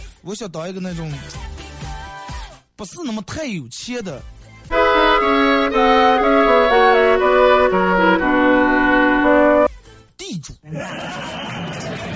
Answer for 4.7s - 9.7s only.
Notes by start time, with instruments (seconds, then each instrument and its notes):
4.70 bassoon E4, clarinet G#4, oboe B4, flute E5
4.94 bassoon D#4
5.20 bassoon C#4, oboe C#5
5.70 bassoon C4, clarinet A4, oboe D#5, flute F#5
6.16 bassoon C#4, clarinet G#4, oboe C#5
6.22 flute E5
6.45 bassoon B3
6.69 bassoon A#3, clarinet F#4, flute F#5
6.93 flute E5
7.19 bassoon B3, oboe B4, flute D5
7.70 bassoon F#3, oboe A#4, flute C#5
7.97 clarinet E4, flute B4
8.18 bassoon B2, clarinet D4, oboe F#4
9.21 bassoon B3, flute D5